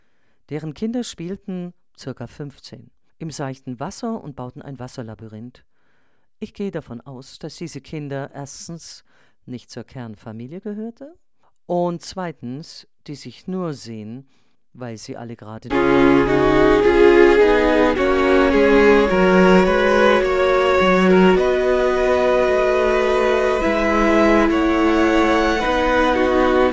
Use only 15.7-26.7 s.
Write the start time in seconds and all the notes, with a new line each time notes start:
15.70 C#3 C#4 F4 G#4
16.26 D#4 F#4
16.82 C#4 F4 G#4
17.38 B3 D#4
17.95 A#3 C#4 F#4 C#5
18.51 G#3 G#4
19.07 F#3 F#4 A#4
19.65 G#3 B4
20.21 A#3 C#5
20.80 F#3
21.08 A#4
21.35 B3 B4 D#5
22.47 A3
23.60 G#3 E4 E5
24.49 A3 C#5 F#5
25.59 B3 D#4 B4
26.14 F#4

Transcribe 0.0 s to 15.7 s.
Deren Kinder spielten, circa 15, im seichten Wasser und bauten ein Wasserlabyrinth. Ich gehe davon aus, dass diese Kinder erstens nicht zur Kernfamilie gehörte und zweitens, die sich nur sehen, weil sie alle gerade